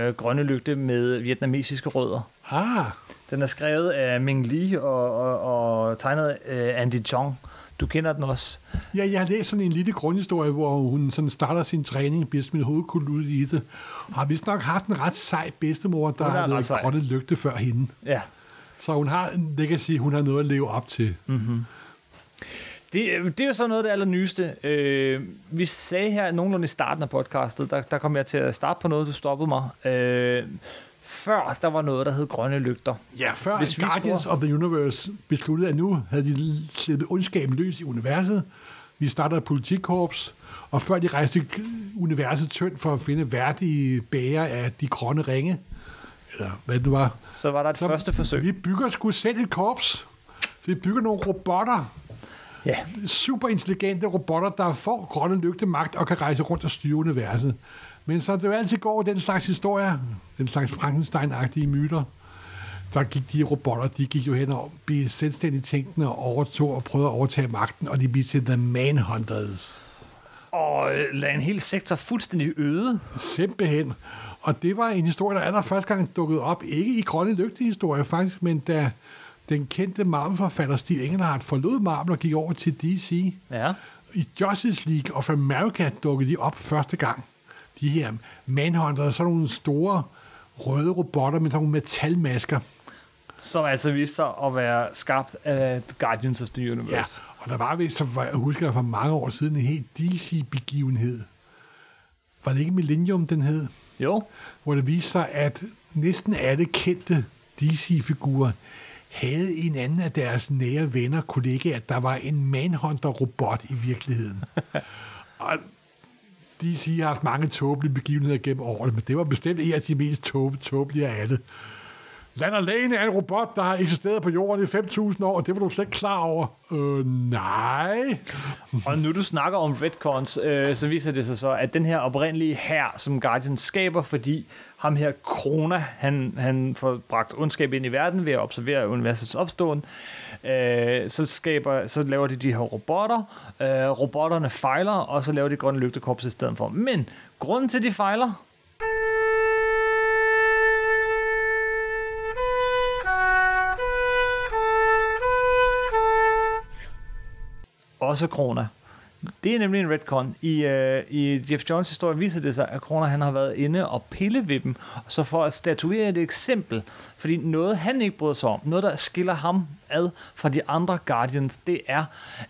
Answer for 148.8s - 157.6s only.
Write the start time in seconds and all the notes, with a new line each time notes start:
148.80 A4
152.35 B4
153.04 F#4
153.77 B4
154.51 A4
155.20 B4
155.91 A4